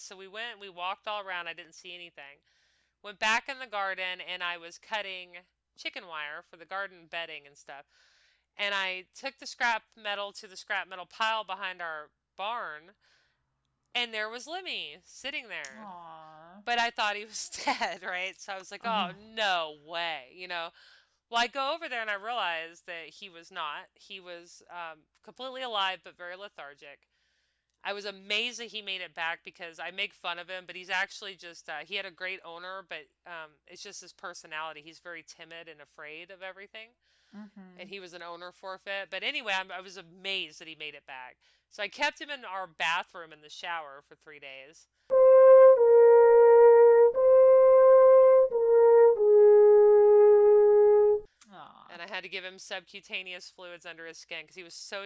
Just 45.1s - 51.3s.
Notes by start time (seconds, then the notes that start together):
45.10 C5
45.77 A#4
47.14 C5
48.51 A#4
49.16 G#4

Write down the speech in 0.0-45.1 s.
So we went, we walked all around. I didn't see anything. Went back in the garden and I was cutting chicken wire for the garden bedding and stuff. And I took the scrap metal to the scrap metal pile behind our barn. And there was Lemmy sitting there. Aww. But I thought he was dead, right? So I was like, oh, no way, you know? Well, I go over there and I realize that he was not. He was um, completely alive but very lethargic. I was amazed that he made it back because I make fun of him, but he's actually just, uh, he had a great owner, but um, it's just his personality. He's very timid and afraid of everything. Mm-hmm. And he was an owner forfeit. But anyway, I'm, I was amazed that he made it back. So I kept him in our bathroom in the shower for three days.